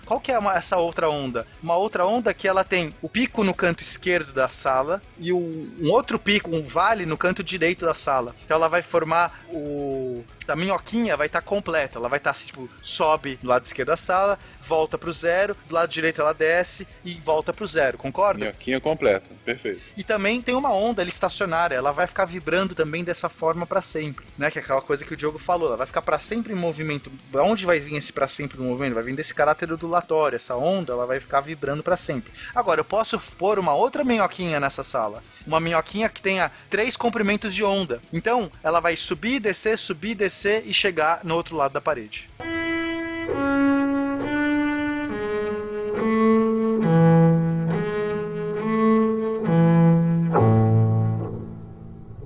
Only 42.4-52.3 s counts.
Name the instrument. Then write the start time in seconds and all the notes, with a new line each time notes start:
double bass
42.40 E4
43.32 C#4
44.24 D4
45.09 G#3
45.99 A3
46.83 E3
47.73 G#3
48.60 A3
49.46 E3
50.37 A2